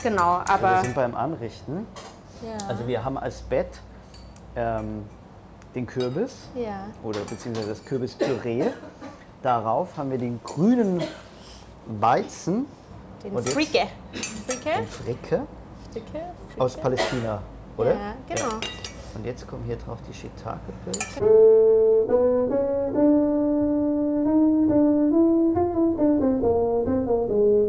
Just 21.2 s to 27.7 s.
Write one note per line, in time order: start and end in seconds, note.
21.20 22.07 A3
22.08 22.49 B3
22.49 22.93 C#4
22.94 24.25 D4
24.25 24.68 D#4
24.68 25.11 D4
25.11 25.54 E4
25.55 25.73 F4
25.73 25.95 E4
25.97 26.19 D4
26.20 26.42 C4
26.42 26.85 A#3
26.85 27.06 C4
27.06 27.28 A#3
27.28 27.69 G#3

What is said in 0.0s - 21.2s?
Genau, aber... wir sind beim Anrichten. Ja. Also wir haben als Bett ähm, den Kürbis ja. oder beziehungsweise das Kürbispüree. Darauf haben wir den grünen Weizen. Den Fricke. Fricke. Den Fricke. Fricke. Aus Palästina, oder? Ja, genau. Ja. Und jetzt kommen hier drauf die Shiitake-Pilze.